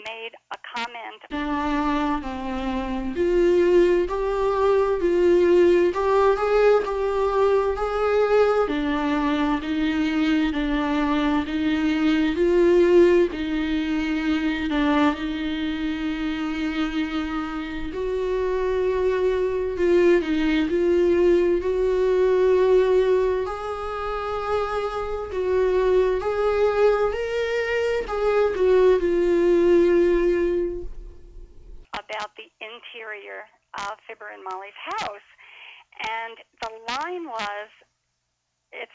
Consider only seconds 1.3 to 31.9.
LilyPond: \new Staff \with { instrumentName = "viola" } { \time 4/4 \tempo 4 = 65 d'4 c'4 f'4 g'4 | f'4 g'8 gis'8 g'4 gis'4 | d'4 dis'4 d'4 dis'4 | f'4 dis'4. d'8 dis'4~ |
dis'2 fis'2 | f'8 dis'8 f'4 fis'2 | gis'2 fis'4 gis'4 | ais'4 gis'8 fis'8 f'2 | }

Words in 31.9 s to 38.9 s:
about the interior of Fibber and Molly's house, and the line was, "It's